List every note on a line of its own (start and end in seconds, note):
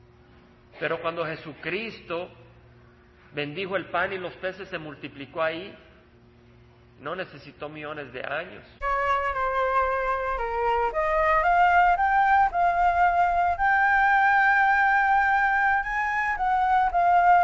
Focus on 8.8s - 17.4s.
8.81 9.33 C#5
9.33 10.38 C5
10.38 10.91 A#4
10.92 11.43 D#5
11.43 11.96 F5
11.97 12.50 G5
12.51 13.57 F5
13.57 15.83 G5
15.83 16.36 G#5
16.36 16.89 F#5
16.91 17.44 F5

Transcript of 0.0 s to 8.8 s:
pero cuando Jesucristo bendijo el pan y los peces se multiplicó ahí. No necesitó millones de años.